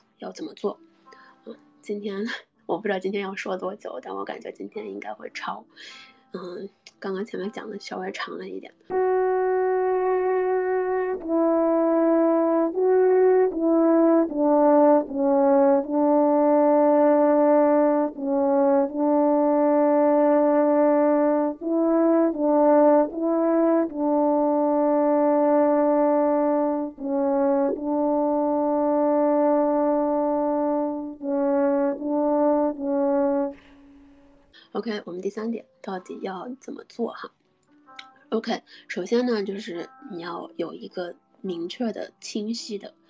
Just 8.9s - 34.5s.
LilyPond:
\new Staff \with { instrumentName = "horn" } { \time 4/4 \tempo 4 = 78 fis'2. e'4~ | e'4 fis'4 e'4 d'4 | cis'4 d'2. | cis'4 d'2.~ |
d'8 e'4 d'4 e'4 d'8~ | d'2.~ d'8 cis'8~ | cis'8 d'2.~ d'8~ | d'4 cis'4 d'4 cis'4 | }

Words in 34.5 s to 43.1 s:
OK，我们第三点到底要怎么做哈？OK，首先呢，就是你要有一个明确的、清晰的，